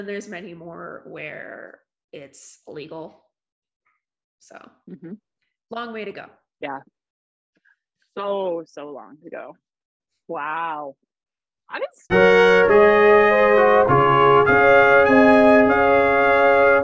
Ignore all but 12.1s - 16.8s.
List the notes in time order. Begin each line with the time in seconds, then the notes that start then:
12.10 F#3 A#4 C#5 F#5
12.68 G#3 G#4 D#5
13.29 C5
13.56 F#4
13.88 C#3 F4 G#4 C#5
14.45 C#4 G#4 C#5 F5
15.05 C4 D#5 G#5
15.66 C#4 C#5 F5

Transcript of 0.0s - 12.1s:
there's many more where it's illegal. So mm-hmm. long way to go. Yeah. So, so long ago. go. Wow. That is